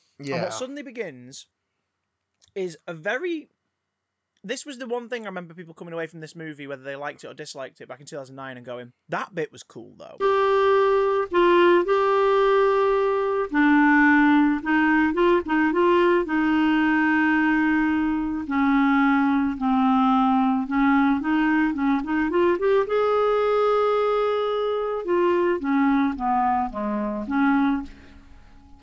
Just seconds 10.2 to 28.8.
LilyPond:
\new Staff \with { instrumentName = "clarinet" } { \time 4/4 \tempo 4 = 109 g'2 f'4 g'4~ | g'2 d'2 | dis'4 f'8 dis'8 f'4 dis'4~ | dis'2. cis'4~ |
cis'4 c'2 cis'4 | dis'4 cis'8 dis'8 f'8 g'8 gis'4~ | gis'2. f'4 | cis'4 b4 gis4 cis'4 | }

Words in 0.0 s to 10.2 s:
Yeah. And what suddenly begins is a very. This was the one thing I remember people coming away from this movie, whether they liked it or disliked it, back in 2009, and going, "That bit was cool, though."